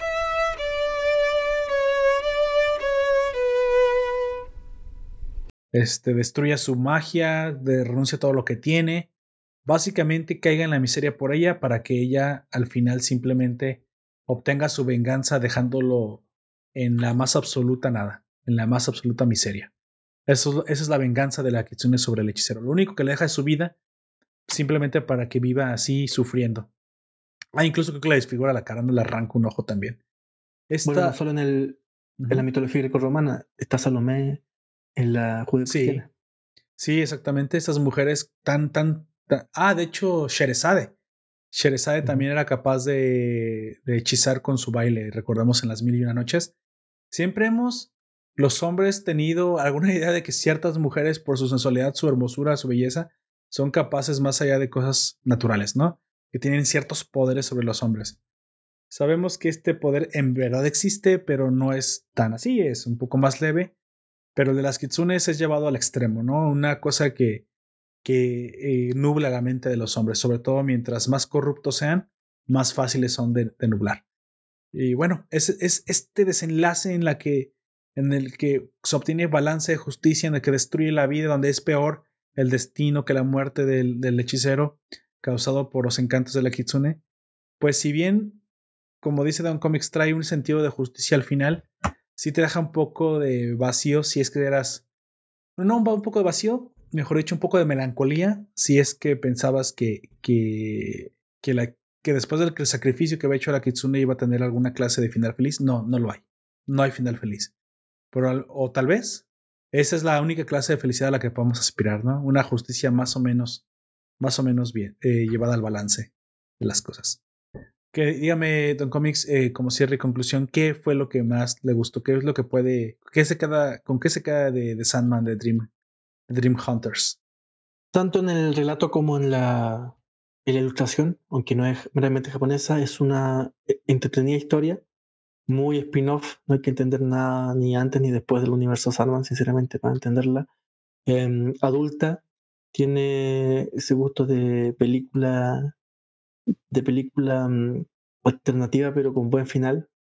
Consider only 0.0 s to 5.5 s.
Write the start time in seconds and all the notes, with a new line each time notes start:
0.00 E5
0.58 D5
1.68 C#5
2.22 D5
2.80 C#5
3.33 B4